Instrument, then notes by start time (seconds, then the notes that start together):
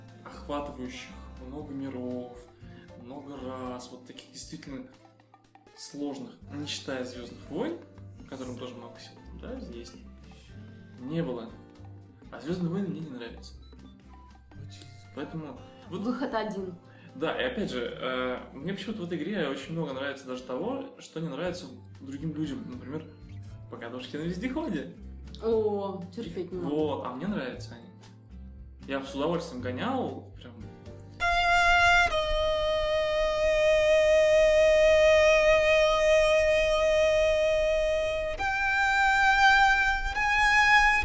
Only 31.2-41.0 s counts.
violin
31.20 F5
32.10 D#5
38.37 G5
40.14 G#5